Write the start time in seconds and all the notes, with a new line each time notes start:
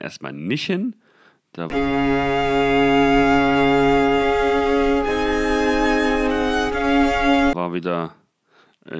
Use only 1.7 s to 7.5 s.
1.70 C#3 C#4 G#4 F5
4.21 C#4
5.03 C4 D#4 G#5
6.30 F#5
6.71 C#4 F5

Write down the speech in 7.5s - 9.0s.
war wieder äh,